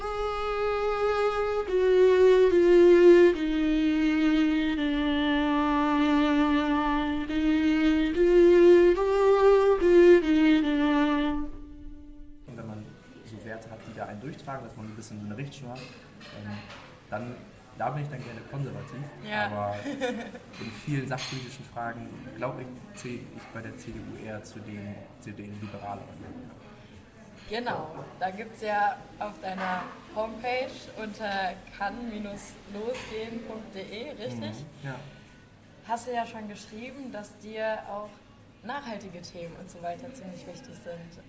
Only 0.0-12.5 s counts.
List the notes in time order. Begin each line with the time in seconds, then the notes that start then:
0.00 G#4
1.68 F#4
2.50 F4
3.34 D#4
4.77 D4
7.29 D#4
8.15 F4
8.95 G4
9.81 F4
10.22 D#4
10.62 D4